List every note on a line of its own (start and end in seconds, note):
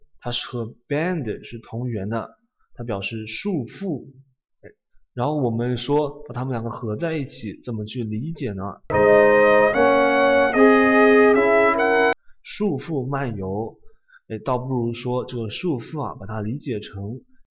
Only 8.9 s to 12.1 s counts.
8.90 9.73 G#3
8.90 9.71 D#4
8.90 9.72 C5
8.90 9.74 D#5
9.71 10.54 A#3
9.71 10.52 C#4
9.71 10.51 C#5
9.71 10.53 F#5
10.51 11.34 C4
10.51 11.73 G#4
10.51 11.36 G#4
10.51 11.34 D#5
11.34 12.13 C#4
11.34 12.13 E4
11.34 11.75 E5
11.74 12.13 A#4
11.74 12.13 F#5